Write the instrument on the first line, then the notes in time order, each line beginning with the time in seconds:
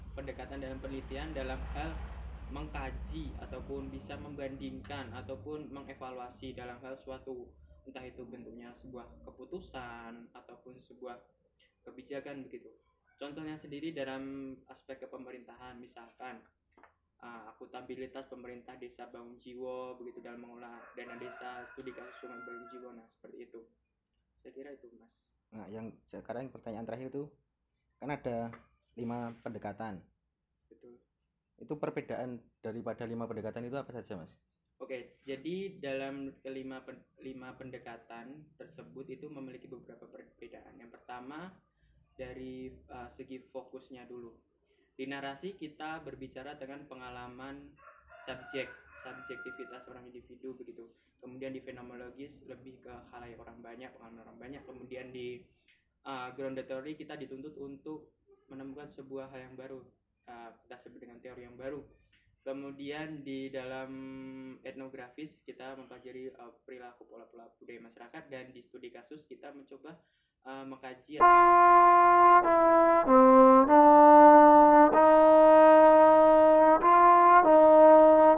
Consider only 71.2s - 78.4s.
trombone
71.20 F4
72.43 E4
73.06 C4
73.67 D4
74.93 D#4
76.81 F4
77.43 D#4